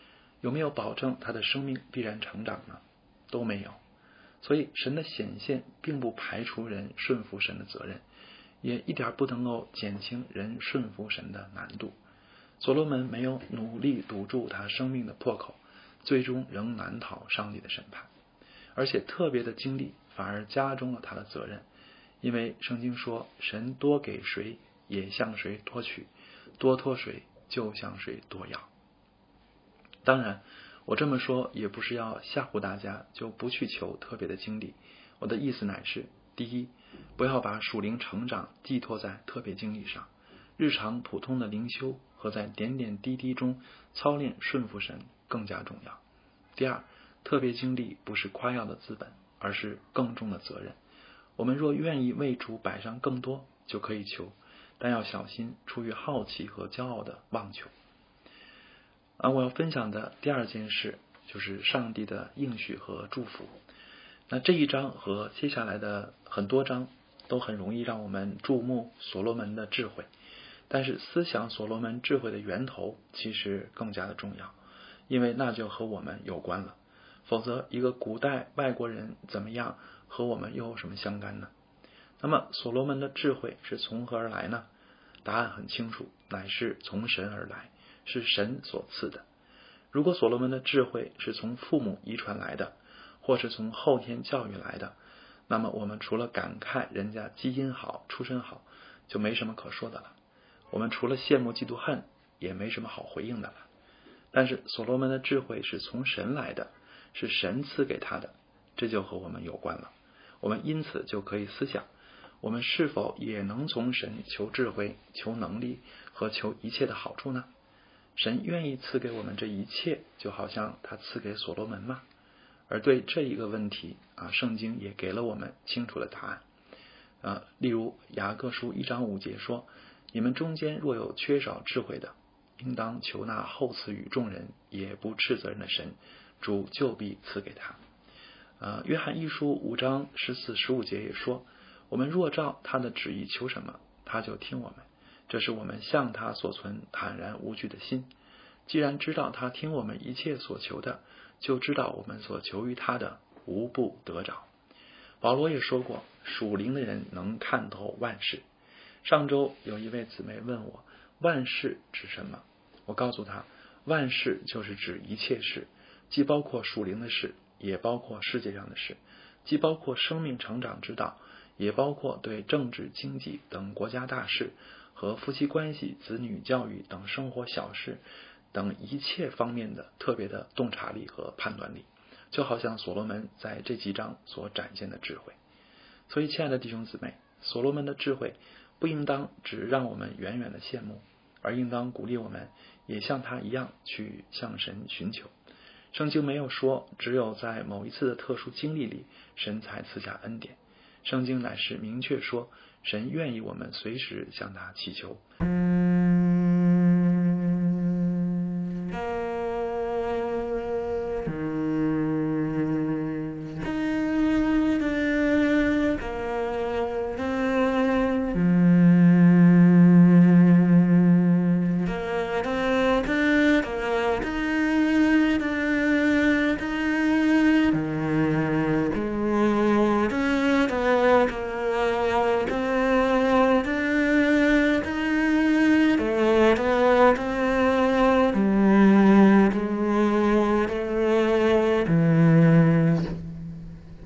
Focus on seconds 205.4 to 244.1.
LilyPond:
\new Staff \with { instrumentName = "cello" } { \time 4/4 \tempo 4 = 51 f2. ais4~ | ais4 dis2 dis'4 | d'4 ais4 c'4 f4~ | f2 ais8 c'8 d'8 ais8 |
dis'4 d'4 dis'4 dis4 | gis4 cis'8 b8 ais4 c'4 | d'4 dis'4 a8 b8 c'4 | g4 gis4 a4 e4 | }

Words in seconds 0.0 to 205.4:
有没有保证他的生命必然成长呢？都没有。所以，神的显现并不排除人顺服神的责任，也一点不能够减轻人顺服神的难度。所罗门没有努力堵住他生命的破口，最终仍难逃上帝的审判。而且，特别的经历反而加重了他的责任，因为圣经说：“神多给谁，也向谁多取；多托谁，就向谁多要。”当然，我这么说也不是要吓唬大家，就不去求特别的经历。我的意思乃是：第一，不要把属灵成长寄托在特别经历上，日常普通的灵修和在点点滴滴中操练顺服神更加重要。第二，特别经历不是夸耀的资本，而是更重的责任。我们若愿意为主摆上更多，就可以求，但要小心出于好奇和骄傲的妄求。啊，我要分享的第二件事就是上帝的应许和祝福。那这一章和接下来的很多章都很容易让我们注目所罗门的智慧，但是思想所罗门智慧的源头其实更加的重要，因为那就和我们有关了。否则，一个古代外国人怎么样和我们又有什么相干呢？那么，所罗门的智慧是从何而来呢？答案很清楚，乃是从神而来。是神所赐的。如果所罗门的智慧是从父母遗传来的，或是从后天教育来的，那么我们除了感慨人家基因好、出身好，就没什么可说的了。我们除了羡慕、嫉妒、恨，也没什么好回应的了。但是所罗门的智慧是从神来的，是神赐给他的，这就和我们有关了。我们因此就可以思想：我们是否也能从神求智慧、求能力和求一切的好处呢？神愿意赐给我们这一切，就好像他赐给所罗门吗？而对这一个问题啊，圣经也给了我们清楚的答案啊。例如雅各书一章五节说：“你们中间若有缺少智慧的，应当求那厚赐与众人也不斥责人的神，主就必赐给他。”呃，约翰一书五章十四十五节也说：“我们若照他的旨意求什么，他就听我们。”这是我们向他所存坦然无惧的心。既然知道他听我们一切所求的，就知道我们所求于他的无不得着。保罗也说过，属灵的人能看透万事。上周有一位姊妹问我，万事指什么？我告诉她，万事就是指一切事，既包括属灵的事，也包括世界上的事，既包括生命成长之道，也包括对政治、经济等国家大事。和夫妻关系、子女教育等生活小事等一切方面的特别的洞察力和判断力，就好像所罗门在这几章所展现的智慧。所以，亲爱的弟兄姊妹，所罗门的智慧不应当只让我们远远的羡慕，而应当鼓励我们也像他一样去向神寻求。圣经没有说只有在某一次的特殊经历里，神才赐下恩典。圣经乃是明确说。神愿意我们随时向他祈求，